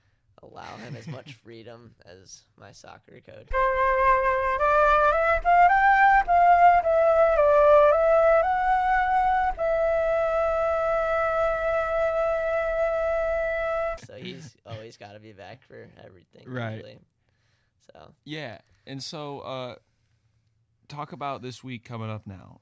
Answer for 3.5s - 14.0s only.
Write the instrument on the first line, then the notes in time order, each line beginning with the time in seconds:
flute
3.52 C5
4.58 D5
5.12 E5
5.44 F5
5.68 G5
6.27 F5
6.83 E5
7.36 D5
7.91 E5
8.42 F#5
9.57 E5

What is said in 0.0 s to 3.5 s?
allow him as much freedom as my soccer coach.